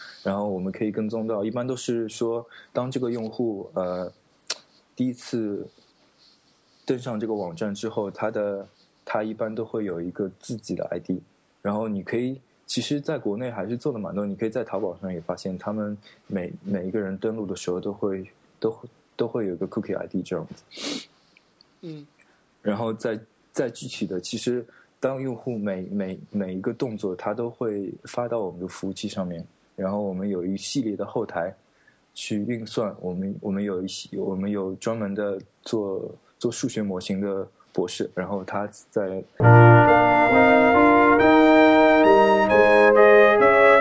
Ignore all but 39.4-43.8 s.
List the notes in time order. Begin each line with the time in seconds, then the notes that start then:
39.40 A#2 D4 F4 A#4
39.86 A#3 A#4 F5
40.29 C4 D#4
40.73 D4 F4
41.18 D#4 G5
42.03 G3 A#5
42.47 G#3 C5 G#5
42.94 G#4 D#5
43.38 C#4 C#5 E5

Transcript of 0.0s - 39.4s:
然后我们可以跟踪到，一般都是说，当这个用户呃第一次登上这个网站之后，他的 他一般都会有一个自己的 ID，然后你可以，其实在国内还是做的蛮多，你可以在淘宝上也发现，他们每每一个人登录的时候都会都 都会有一个 cookie ID 这样子，嗯，然后再再具体的，其实。当用户每每每一个动作，他都会发到我们的服务器上面，然后我们有一系列的后台去运算。我们我们有一些我们有专门的做做数学模型的博士，然后他在